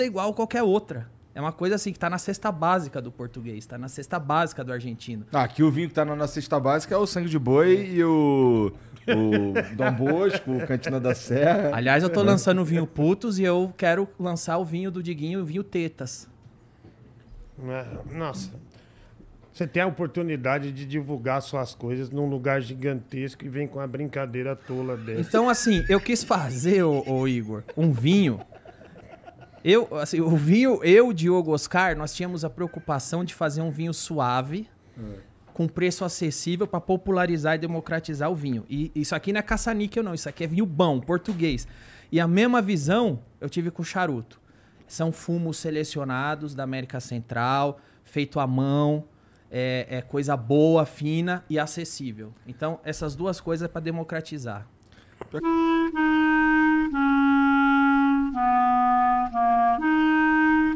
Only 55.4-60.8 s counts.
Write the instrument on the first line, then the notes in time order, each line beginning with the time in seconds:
clarinet
55.40 E4
55.92 D#4
56.90 C#4
58.32 B3
59.30 A#3
59.78 D#4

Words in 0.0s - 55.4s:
igual qualquer outra. É uma coisa assim que tá na cesta básica do português, tá na cesta básica do argentino. Ah, aqui o vinho que tá na nossa cesta básica é o sangue de boi e o. O Dom Bosco, o Cantina da Serra. Aliás, eu tô lançando o vinho Putos e eu quero lançar o vinho do Diguinho, o vinho Tetas. É, Nossa. Você tem a oportunidade de divulgar suas coisas num lugar gigantesco e vem com uma brincadeira tola dessa. Então, assim, eu quis fazer, ô, ô Igor, um vinho. Eu, assim, o vinho, eu, Diogo Oscar, nós tínhamos a preocupação de fazer um vinho suave, com preço acessível para popularizar e democratizar o vinho. E isso aqui não é caça-níquel, não. Isso aqui é vinho bom, português. E a mesma visão eu tive com o charuto. São fumos selecionados da América Central, feito à mão, é, é coisa boa, fina e acessível. Então, essas duas coisas é para democratizar. Pior